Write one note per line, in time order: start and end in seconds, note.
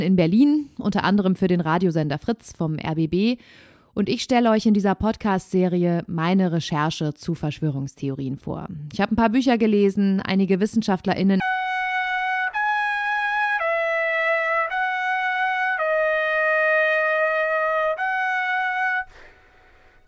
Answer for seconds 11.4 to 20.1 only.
11.40 12.49 F#5
12.53 13.59 G#5
13.59 14.68 E5
14.70 15.78 F#5
15.78 17.97 D#5
17.97 19.06 F#5